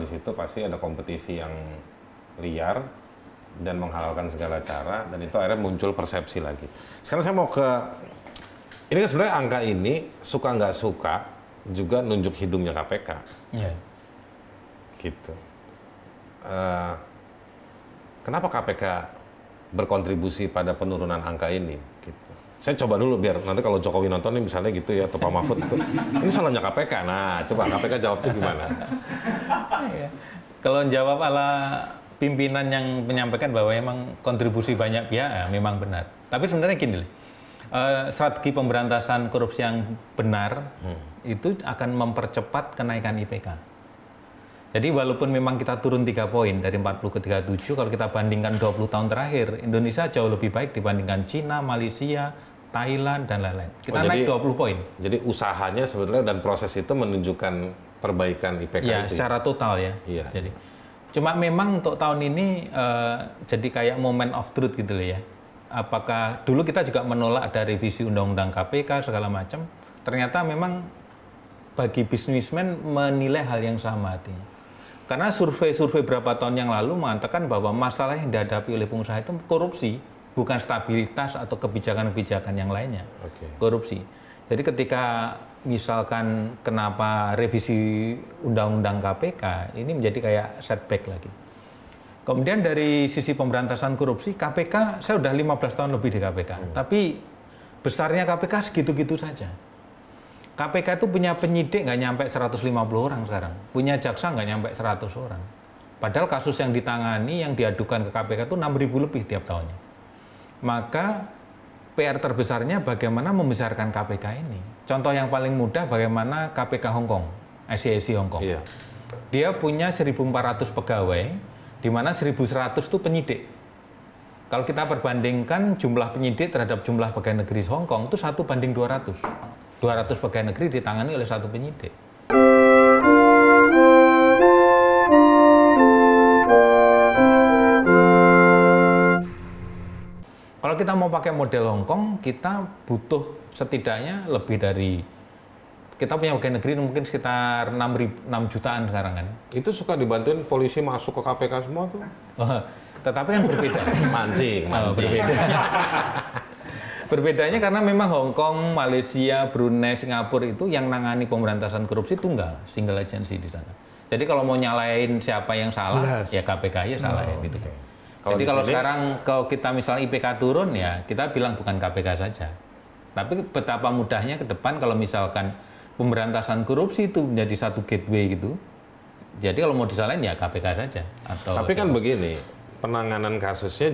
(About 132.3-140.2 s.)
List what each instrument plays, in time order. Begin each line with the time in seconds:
132.30 tuba C4, trombone G4, horn C5, trumpet E5
133.01 tuba D4, trombone F4, horn A#4, trumpet F5
133.68 trombone C4, tuba E4, horn C5, trumpet G5
134.38 tuba F4, trombone F4, trumpet A5
135.08 tuba D4, horn D5, trumpet A#5
135.74 tuba C4, horn A4, trumpet A5
136.46 tuba A#3, horn D5, trumpet G5
137.14 tuba C4, trombone E4, horn C5
137.49 horn A#4
137.83 tuba F3, trombone C4, horn A4, trumpet F5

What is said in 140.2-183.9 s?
Kalau kita mau pakai model Hong Kong, kita butuh setidaknya lebih dari kita punya pegawai negeri mungkin sekitar 6, ribu- 6 jutaan sekarang kan. Itu suka dibantuin polisi masuk ke KPK semua tuh. Oh, tetapi kan berbeda. Mancing, Oh, mancing. berbeda. Berbedanya karena memang Hong Kong, Malaysia, Brunei, Singapura itu yang nangani pemberantasan korupsi tunggal, single agency di sana. Jadi kalau mau nyalain siapa yang salah, Jelas. ya KPK ya salahin gitu. Kalau Jadi di kalau sini- sekarang kalau kita misalnya IPK turun ya kita bilang bukan KPK saja. Tapi betapa mudahnya ke depan kalau misalkan pemberantasan korupsi itu menjadi satu gateway gitu. Jadi kalau mau disalahin ya KPK saja atau Tapi kan siapa. begini, penanganan kasusnya